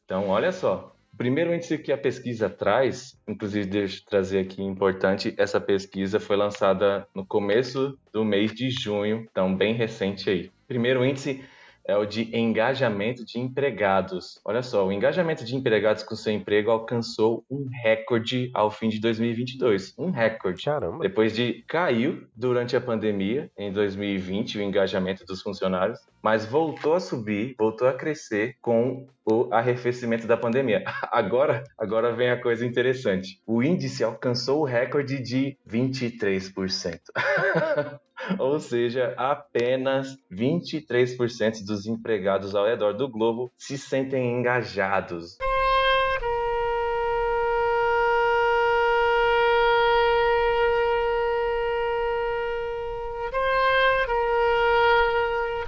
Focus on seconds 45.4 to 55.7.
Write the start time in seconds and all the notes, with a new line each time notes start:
45.40 C5
46.21 A#4
53.32 C5
54.07 A#4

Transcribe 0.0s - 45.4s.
Então, olha só. Primeiro índice que a pesquisa traz, inclusive deixa eu trazer aqui importante, essa pesquisa foi lançada no começo do mês de junho, então bem recente aí. Primeiro índice é o de engajamento de empregados. Olha só, o engajamento de empregados com seu emprego alcançou um recorde ao fim de 2022. Um recorde. Caramba. Depois de caiu durante a pandemia, em 2020, o engajamento dos funcionários, mas voltou a subir, voltou a crescer com o arrefecimento da pandemia. Agora, agora vem a coisa interessante. O índice alcançou o recorde de 23%. Ou seja, apenas 23% dos empregados ao redor do globo se sentem engajados.